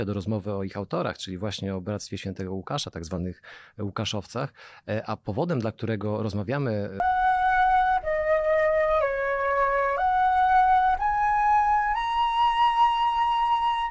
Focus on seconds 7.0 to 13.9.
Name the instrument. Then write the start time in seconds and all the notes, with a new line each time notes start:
flute
7.00 F#5
8.02 D#5
9.00 C#5
9.97 F#5
10.98 G#5
11.94 A#5